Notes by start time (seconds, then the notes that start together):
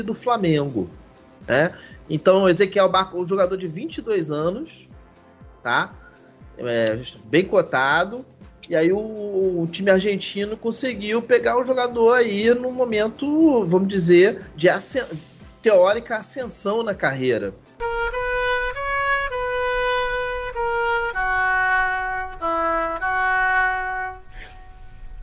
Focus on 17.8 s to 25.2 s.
17.80 A#4
18.12 B4
18.74 C#5
19.30 B4
20.54 A#4
21.13 F#4
22.40 E4
23.00 F#4